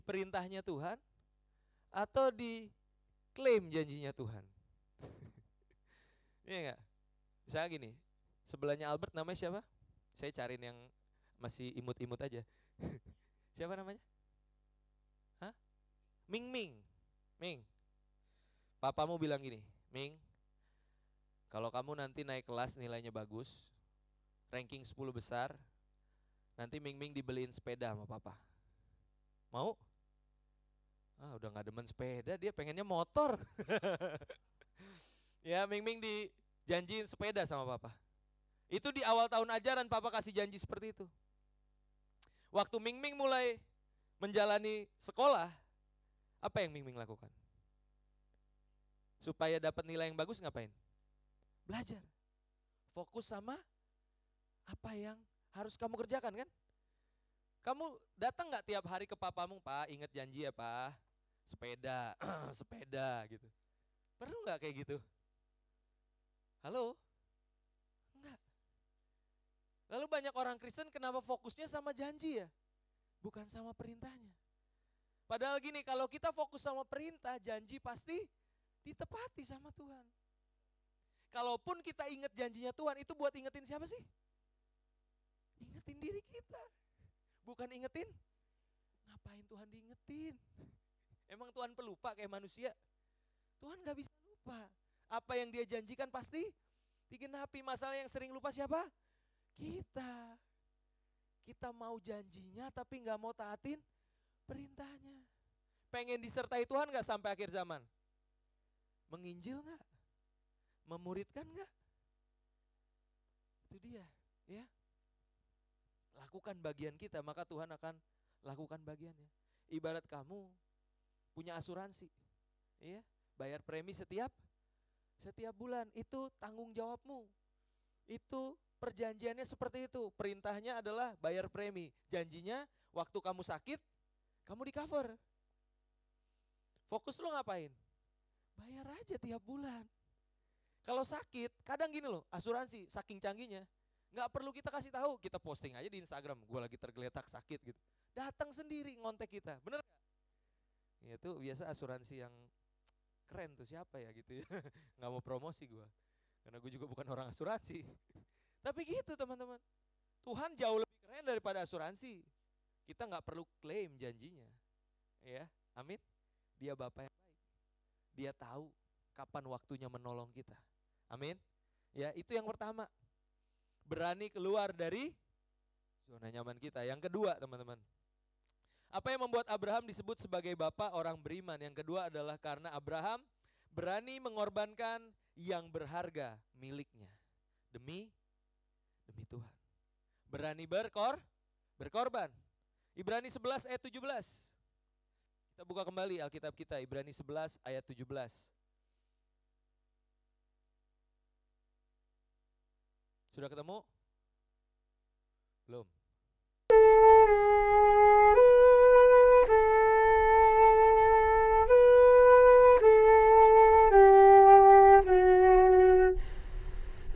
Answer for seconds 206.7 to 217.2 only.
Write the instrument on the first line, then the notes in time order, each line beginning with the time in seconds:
flute
206.70 A4
207.26 G#4
208.34 B4
209.47 A4
211.67 B4
212.81 A4
213.91 G4
215.04 F#4